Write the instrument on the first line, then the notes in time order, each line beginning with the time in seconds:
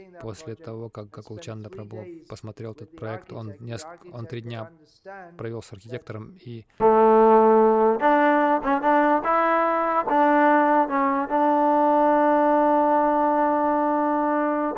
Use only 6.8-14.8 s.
trombone
6.80 A3
8.00 D4
8.63 C#4
8.81 D4
9.24 E4
10.09 D4
10.88 C#4
11.28 D4